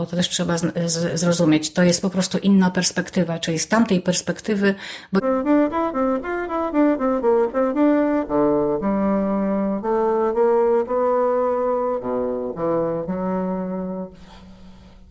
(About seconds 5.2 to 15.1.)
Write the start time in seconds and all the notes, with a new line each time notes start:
5.20 C4
5.44 D4
5.70 E4
5.93 C4
6.23 F4
6.48 E4
6.72 D4
6.98 C4
7.21 A#3
7.53 C4
7.73 D4
8.28 D3
8.80 G3
9.82 A3
10.33 A#3
10.86 B3
12.00 B2
12.55 E3
13.06 F#3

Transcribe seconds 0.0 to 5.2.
bo to też trzeba z, z, zrozumieć. To jest po prostu inna perspektywa, czyli z tamtej perspektywy, bo